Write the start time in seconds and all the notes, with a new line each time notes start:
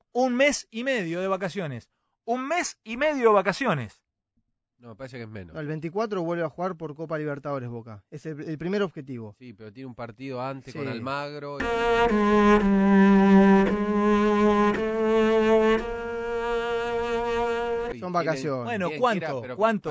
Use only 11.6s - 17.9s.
11.60 A#3
12.09 G#3
12.60 G3
13.69 G#3
14.76 A3
15.79 A#3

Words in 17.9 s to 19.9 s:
Y Son vacaciones. Bueno, tienen ¿cuánto? ir a- pero ¿Cuánto?